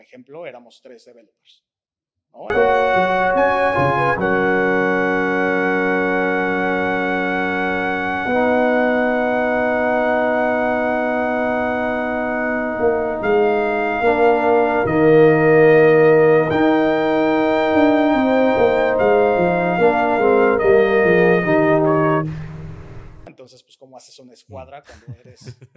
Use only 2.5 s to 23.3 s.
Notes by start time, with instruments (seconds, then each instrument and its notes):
2.50 tuba A#3, trombone F#4, horn C#5, trumpet F#5
2.94 tuba F#3
3.34 tuba C#4, trumpet G#5
3.74 tuba C#3, trombone F4
3.97 horn B4
4.17 tuba F#3, trombone C#4, horn A#4, trumpet F#5
8.26 tuba B3, trombone D#4, horn B4
12.79 tuba A#3
13.21 tuba G#3, trumpet F5
14.00 tuba A#3, trombone D4, horn A#4
14.85 tuba D#3, trombone A#3, trumpet D#5
16.50 tuba D#4, trombone D#4, trumpet G5
17.74 tuba D4
18.14 tuba C4, horn C5
18.57 tuba A#3
18.98 tuba G#3, trumpet F5
19.36 tuba F3
19.78 tuba A#3, trombone D4, horn A#4
20.17 tuba G#3, trombone C4
20.59 tuba G3, trombone A#3, trumpet D#5
21.02 tuba F3, horn G#4
21.42 tuba D#3, trombone D#4, horn G4
21.84 trumpet C#5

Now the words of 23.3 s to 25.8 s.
Entonces, pues, ¿cómo haces una escuadra mm. cuando eres,